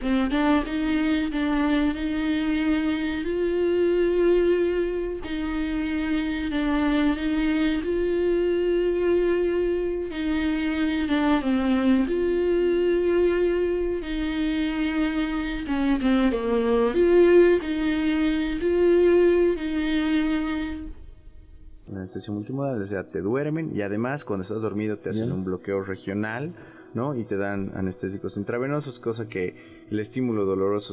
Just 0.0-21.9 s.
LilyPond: \new Staff \with { instrumentName = "viola" } { \time 4/4 \tempo 4 = 92 c'8 d'8 dis'4 d'4 dis'4~ | dis'4 f'2. | dis'2 d'4 dis'4 | f'2.~ f'8 dis'8~ |
dis'4 d'8 c'4 f'4.~ | f'4. dis'2~ dis'8 | cis'8 c'8 ais4 f'4 dis'4~ | dis'8 f'4. dis'2 | }